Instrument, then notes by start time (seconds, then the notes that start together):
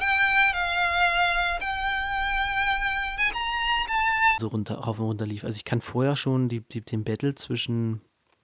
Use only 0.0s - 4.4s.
violin
0.00 G5
0.53 F5
1.60 G5
3.17 G#5
3.33 A#5
3.87 A5